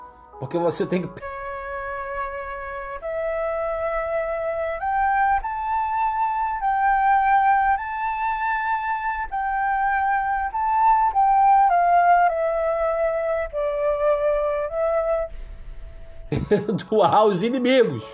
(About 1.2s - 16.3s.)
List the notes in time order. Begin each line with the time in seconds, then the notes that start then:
1.20 C#5
3.01 E5
4.79 G5
5.42 A5
6.60 G5
7.76 A5
9.30 G5
10.52 A5
11.13 G5
11.69 F5
12.29 E5
13.52 D5
14.69 E5